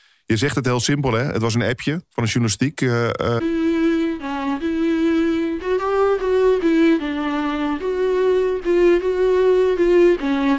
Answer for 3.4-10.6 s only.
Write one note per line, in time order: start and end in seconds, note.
3.40 4.19 E4
4.19 4.59 C#4
4.60 5.60 E4
5.61 5.79 F#4
5.79 6.19 G4
6.20 6.60 F#4
6.62 6.99 E4
6.99 7.79 D4
7.80 8.60 F#4
8.64 9.00 F4
9.00 9.77 F#4
9.77 10.17 F4
10.19 10.58 C#4